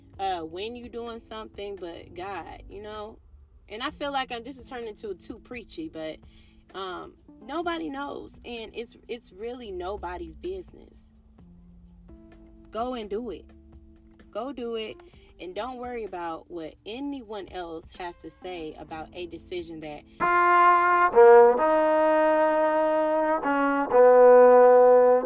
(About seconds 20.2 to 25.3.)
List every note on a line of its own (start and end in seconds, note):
20.20 21.11 F4
21.13 21.57 A#3
21.57 23.42 D#4
23.43 23.89 C#4
23.91 25.25 B3